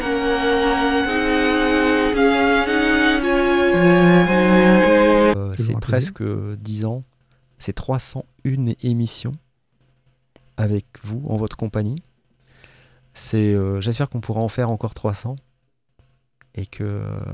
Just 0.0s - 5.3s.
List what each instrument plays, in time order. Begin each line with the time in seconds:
0.00 cello A#3, viola C#4, violin A#4 F#5
1.05 cello C4, viola D#4, violin G#4
2.12 cello C#4, viola C#4, violin F5
2.66 viola D#4, violin F#5
3.20 viola F4, violin C#5 G#5
3.73 cello F3
4.26 cello F#3, viola D#4, violin C5
4.85 cello G#3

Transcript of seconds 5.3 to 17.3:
ces presque 10 ans, ces 301 émissions avec vous en votre compagnie. C'est, euh, j'espère qu'on pourra en faire encore 300 et que euh,